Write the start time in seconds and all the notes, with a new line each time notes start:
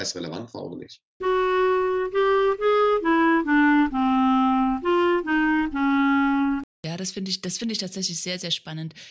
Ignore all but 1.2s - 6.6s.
1.20 F#4
2.11 G4
2.58 G#4
3.01 E4
3.44 D4
3.90 C4
4.81 F4
5.23 D#4
5.71 C#4